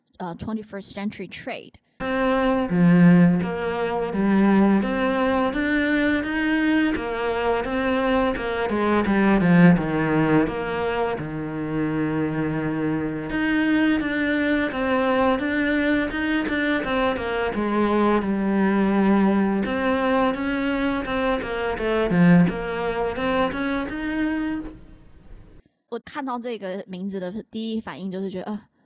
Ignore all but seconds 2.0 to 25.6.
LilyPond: \new Staff \with { instrumentName = "cello" } { \time 4/4 \tempo 4 = 85 c'4 f4 ais4 g4 | c'4 d'4 dis'4 ais4 | c'4 ais8 gis8 g8 f8 dis4 | ais4 dis2. |
dis'4 d'4 c'4 d'4 | dis'8 d'8 c'8 ais8 gis4 g4~ | g4 c'4 cis'4 c'8 ais8 | a8 f8 ais4 c'8 cis'8 dis'4 | }